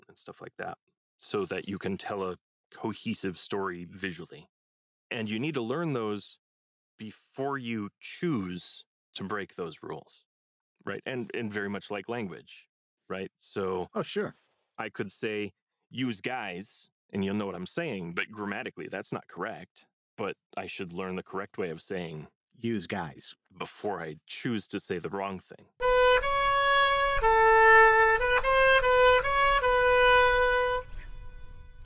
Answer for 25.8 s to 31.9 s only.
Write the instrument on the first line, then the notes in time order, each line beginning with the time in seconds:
oboe
25.80 B4
26.22 C#5
27.21 A4
28.19 B4
28.43 C5
28.82 B4
29.23 C#5
29.61 B4